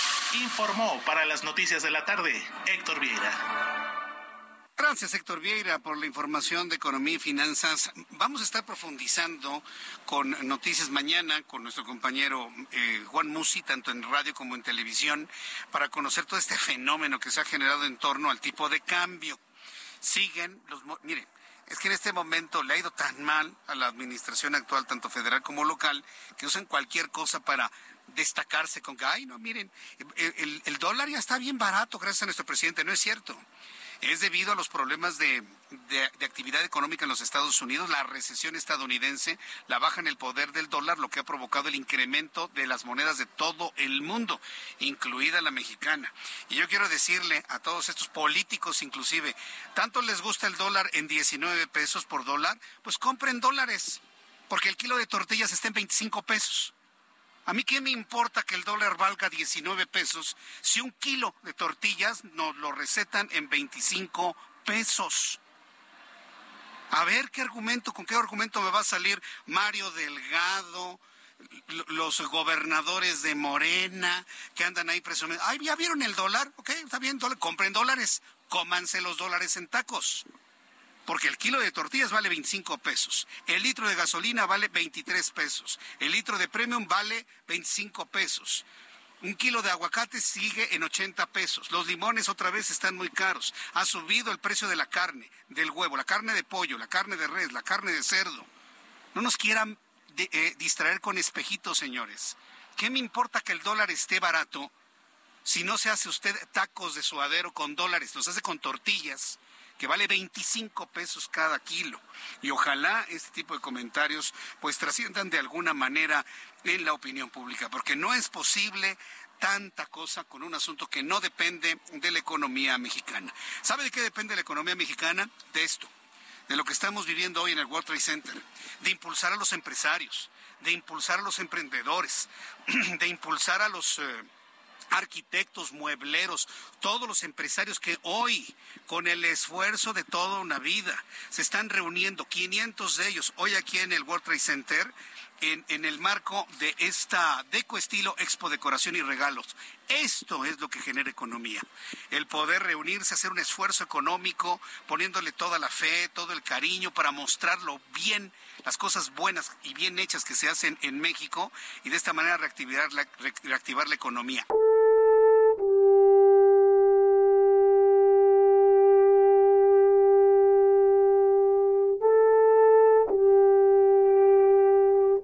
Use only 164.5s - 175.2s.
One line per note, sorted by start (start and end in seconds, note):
164.50 165.57 A4
165.58 172.00 G4
172.00 173.07 A4
173.08 175.22 G4